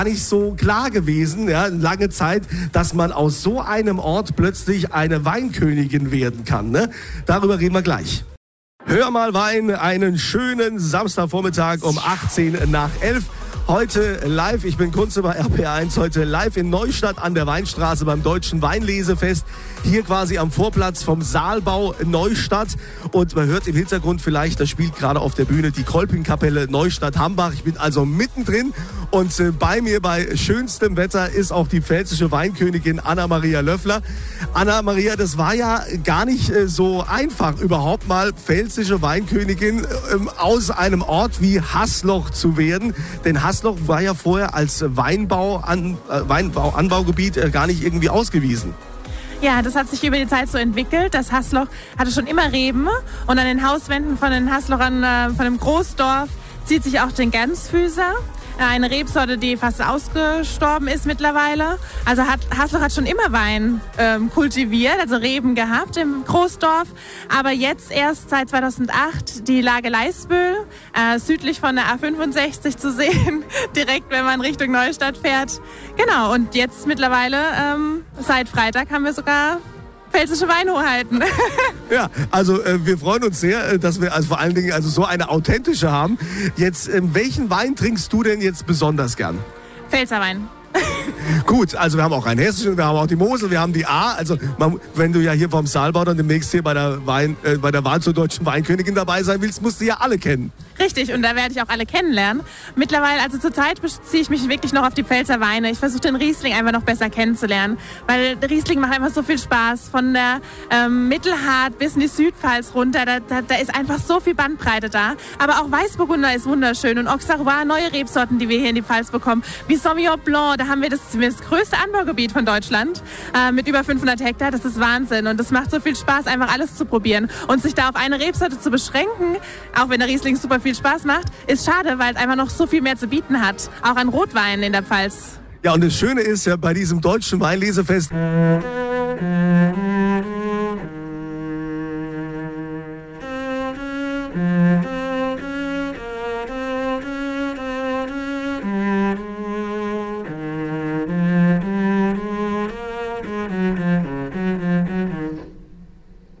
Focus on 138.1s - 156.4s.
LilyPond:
\new Staff \with { instrumentName = "cello" } { \time 4/4 \tempo 4 = 111 e4 b4 f4 g4 | gis4 dis2.~ | dis4. c'4 cis'4 f8~ | f8 c'4 cis'4 ais4 c'8~ |
c'8 cis'4 c'4 cis'4 g8~ | g8 gis2 dis4. | f4 g4 gis4 ais4 | gis8 fis8 f8 cis8 fis8 f8 fis8 dis8 | }